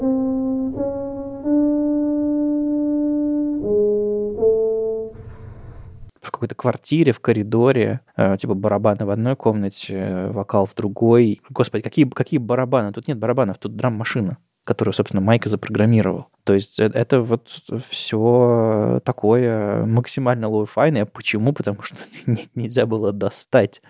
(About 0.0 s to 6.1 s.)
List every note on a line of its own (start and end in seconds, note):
0.00 0.72 C4
0.76 1.43 C#4
1.43 3.60 D4
3.62 4.34 G#3
4.37 5.09 A3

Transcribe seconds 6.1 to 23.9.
в какой-то квартире, в коридоре, типа барабаны в одной комнате, вокал в другой. Господи, какие, какие барабаны? Тут нет барабанов, тут драм-машина. Которую, собственно, Майка запрограммировал. То есть э, это вот все такое максимально лоу-файное. Почему? Потому что нельзя было достать,